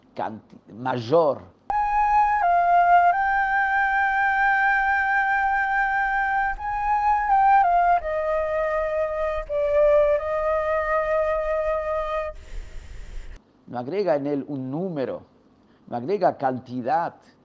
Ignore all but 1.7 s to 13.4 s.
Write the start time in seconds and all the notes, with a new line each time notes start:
1.70 G#5
2.42 F5
3.12 G5
6.57 G#5
7.30 G5
7.63 F5
8.00 D#5
9.48 D5
10.18 D#5